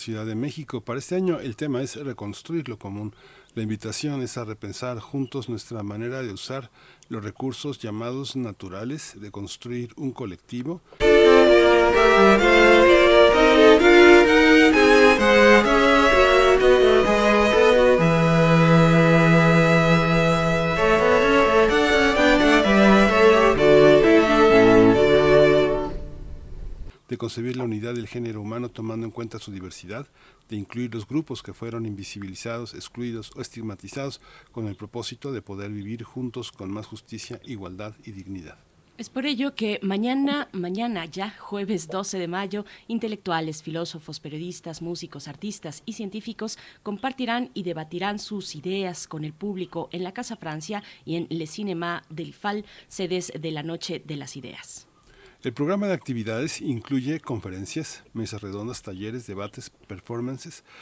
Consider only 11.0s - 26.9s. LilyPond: <<
  \new Staff \with { instrumentName = "violin" } { \time 4/4 \tempo 4 = 129 d''2 e''4 f''4 | d''4 dis''4 f''4 fis''4 | gis''4 fis''4 e''2 | dis''2. e''4~ |
e''1~ | e''2. fis''4 | g''8 fis''8 e''2 d''4 | e''2 d''2 | }
  \new Staff \with { instrumentName = "violin" } { \time 4/4 a'4 ais'2 c''4~ | c''8 ais'4 a'8 ais'2 | gis'4 c''4 cis''2 | b'1~ |
b'1~ | b'4 cis''2 d''4~ | d''2 cis''4 a'4~ | a'1 | }
  \new Staff \with { instrumentName = "viola" } { \time 4/4 f'2 g'4 f'4~ | f'4 dis'4 f'4 dis'4~ | dis'4 gis'2 fis'4~ | fis'4 gis'4 a'8 fis'8 gis'4~ |
gis'1~ | gis'4 a'2. | d'4 b'4 a'8 g'8 fis'4 | e'8 d'8 cis'4 fis'2 | }
  \new Staff \with { instrumentName = "cello" } { \time 4/4 d'8 c'8 ais4 a8 g8 a4 | ais4 c'4 d'4 dis'4 | c'4 gis4 cis'4 ais4 | b8 a8 gis4 b4 e4~ |
e1~ | e4 a8 b8 cis'8 a8 d'8 cis'8 | b8 a8 g4 a4 d4 | a4 a,4 d2 | }
>>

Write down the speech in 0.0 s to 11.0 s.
Ciudad de México. Para este año el tema es reconstruir lo común. La invitación es a repensar juntos nuestra manera de usar los recursos llamados naturales, de construir un colectivo,